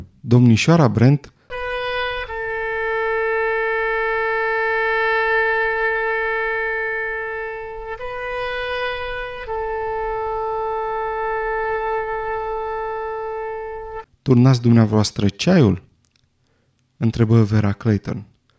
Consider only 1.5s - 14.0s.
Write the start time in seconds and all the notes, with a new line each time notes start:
1.50 B4
2.28 A4
7.99 B4
9.47 A4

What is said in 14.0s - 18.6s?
turnați dumneavoastră ceaiul? Întrebă Vera Clayton.